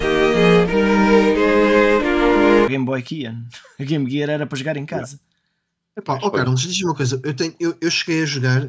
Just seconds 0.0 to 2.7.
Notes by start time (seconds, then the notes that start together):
0.00 D#3 A#3 G4 D#5
0.34 F3 G#4
0.66 G3 D#4 A#4
1.34 G#3 G#4 C5
1.98 A#3 D4 F4 A#4
2.34 G#3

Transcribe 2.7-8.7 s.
Game Boy que ia. A Game Gear era para jogar em casa. Epá, ó Carlos, diz-me uma coisa. Eu, tenho, eu, eu cheguei a jogar